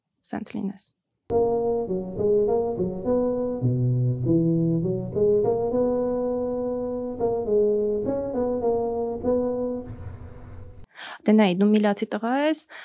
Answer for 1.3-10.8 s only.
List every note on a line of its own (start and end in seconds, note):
1.30 1.87 A#3
1.87 2.17 F#3
2.17 2.47 G#3
2.47 2.76 A#3
2.77 3.04 F#3
3.04 3.62 B3
3.62 4.20 B2
4.25 4.82 E3
4.82 5.12 F#3
5.14 5.44 G#3
5.44 5.71 A#3
5.71 7.18 B3
7.19 7.45 A#3
7.45 8.04 G#3
8.05 8.33 C#4
8.33 8.61 B3
8.61 9.20 A#3
9.23 9.82 B3